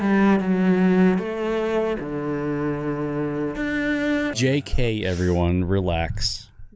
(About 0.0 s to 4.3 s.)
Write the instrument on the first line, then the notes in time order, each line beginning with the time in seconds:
cello
0.00 G3
0.39 F#3
1.18 A3
1.99 D3
3.55 D4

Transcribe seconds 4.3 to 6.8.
JK, everyone, relax.